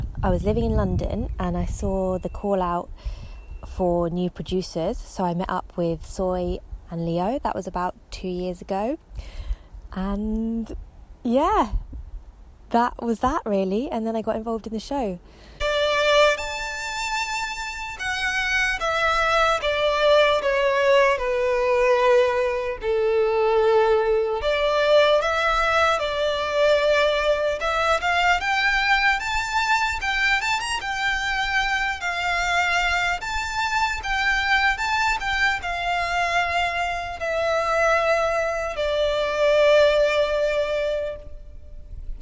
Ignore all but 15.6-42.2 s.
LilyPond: \new Staff \with { instrumentName = "violin" } { \time 4/4 \tempo 4 = 75 d''4 a''2 fis''4 | e''4 d''4 cis''4 b'4~ | b'4 a'2 d''4 | e''4 d''2 e''8 f''8 |
g''4 a''4 g''8 a''16 ais''16 g''4~ | g''8 f''4. a''4 g''4 | a''8 g''8 f''2 e''4~ | e''4 d''2. | }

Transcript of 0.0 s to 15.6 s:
I was living in London and I saw the call out for new producers. So, I met up with Soy and Leo. That was about two years ago. And yeah, that was that really. And then I got involved in the show.